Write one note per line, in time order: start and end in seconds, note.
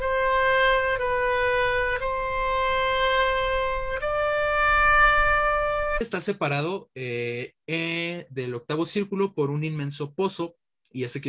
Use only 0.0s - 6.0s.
0.00 0.99 C5
0.99 1.99 B4
2.00 4.00 C5
4.00 6.00 D5